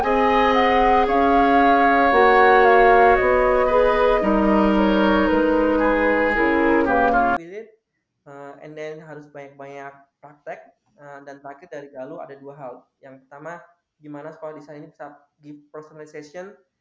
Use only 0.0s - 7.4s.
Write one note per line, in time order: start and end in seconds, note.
0.00 1.07 C4
0.00 2.12 G#4
0.00 1.07 D#5
0.00 0.53 G#5
0.53 1.06 F#5
1.07 2.11 C#4
1.07 3.66 C#5
1.07 2.12 F5
2.11 3.17 A#3
2.11 3.69 F#4
2.11 2.64 F#5
2.64 3.15 F5
3.15 4.22 B3
3.15 4.73 D#5
3.66 4.21 G#4
3.66 4.19 B4
4.21 5.27 G3
4.21 6.31 D#4
4.21 5.78 A#4
4.76 5.27 C#5
5.27 6.37 G#3
5.27 6.33 B4
5.78 6.84 G#4
6.34 7.37 C#3
6.34 6.86 E4
6.34 6.87 A#4
6.85 7.37 A#3
6.85 7.11 G4
6.85 7.12 B4
7.12 7.37 F4
7.12 7.37 C#5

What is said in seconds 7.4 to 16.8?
with it Uh, and then harus banyak-banyak praktek dan terakhir dari Galuh ada dua hal. Yang pertama gimana sekolah desain ini bisa give personalization